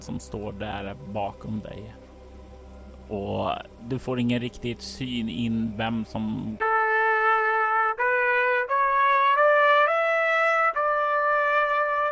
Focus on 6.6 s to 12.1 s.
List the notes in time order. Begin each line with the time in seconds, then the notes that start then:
6.60 A4
7.98 B4
8.68 C#5
9.36 D5
9.87 E5
10.74 D5